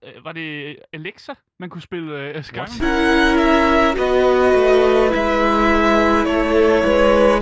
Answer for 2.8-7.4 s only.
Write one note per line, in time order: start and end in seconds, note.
2.80 3.95 C#4
2.80 3.94 E4
2.80 3.96 A#4
2.80 3.37 F#5
3.37 3.94 E5
3.94 4.54 B3
3.94 5.09 F#4
3.94 6.26 B4
3.94 5.12 D#5
4.54 5.11 A3
5.09 6.25 G#3
5.09 7.40 E4
5.09 6.24 E5
6.24 6.83 A3
6.24 6.83 A4
6.24 7.40 C#5
6.83 7.42 G#3
6.83 7.41 B4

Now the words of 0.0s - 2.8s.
øh, var det Alexa, man kunne spille uh, Skyrim What?